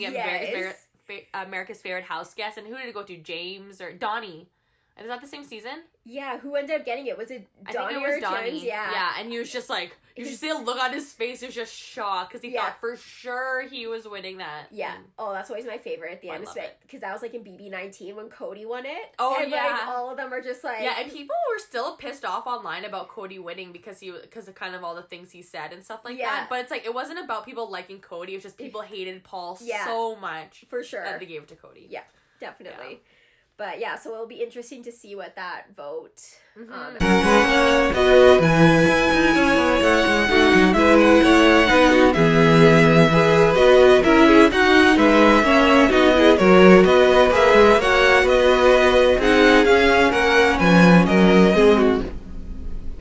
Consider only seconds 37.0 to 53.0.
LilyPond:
<<
  \new Staff \with { instrumentName = "violin" } { \time 4/4 \tempo 4 = 128 fis''2 dis''4 gis''4~ | gis''2 fis''2 | e''8 fis''2~ fis''8 e''4~ | e''2 dis''4 e''4 |
fis''4 e''2 dis''4 | cis''4 dis''4 e''4 fis''4 | dis''2 fis''4 f''4 | fis''4 gis''4 dis''2 | }
  \new Staff \with { instrumentName = "violin" } { \time 4/4 ais'8 b'8 cis''4 b'2~ | b'4 cis''2 fis'4 | b'4 cis''4 b'8 fis'8 gis'4~ | gis'4 b'2 ais'8 gis'8 |
fis'4 b'4 cis''4 fis'8 gis'8 | ais'4 b'2 cis''4 | b'2 gis'2 | ais'4 b'4 ais'4 gis'8 fis'8 | }
  \new Staff \with { instrumentName = "viola" } { \time 4/4 cis'2 fis'4 e'4~ | e'2. dis'4 | e'2 dis'4 b4~ | b4 gis'4 fis'4 e'4 |
dis'2 cis'4 dis'8 e'8 | fis'2 gis'4 fis'4~ | fis'2 dis'4 cis'4~ | cis'2. c'4 | }
  \new Staff \with { instrumentName = "cello" } { \time 4/4 fis8 gis8 ais4 b4 e4 | e'8 dis'8 cis'8 b8 a8 gis8 a8 fis8 | gis4 a4 b4 e4~ | e2 b4 cis'4 |
dis'4 gis4 ais4 b4 | fis4 b4 ais8 gis8 ais4 | b2 c'4 cis'4 | ais4 f4 fis4 gis4 | }
>>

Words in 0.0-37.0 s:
get Yes. fa- America's Favorite House Guest, and who did it go to? James or Donny? And is that the same season? Yeah, who ended up getting it? Was it I think it was or Donny. James? Yeah. yeah, and he was just like, you should see the look on his face. He was just shocked because he Yeah. thought for sure he was winning that. Yeah. And- Oh, that's always my favorite at the oh, I end, because that was like in BB nineteen when Cody won it. Oh, and, Like, yeah. all of them are just like yeah, and people were still pissed off online about Cody winning because he because of kind of all the things he said and stuff like Yeah. that. But it's like it wasn't about people liking Cody. It was just people hated Paul Yeah. so much for sure. that they gave it to Cody. Yeah, definitely. But yeah, so it'll be interesting to see what that vote um, Mhm.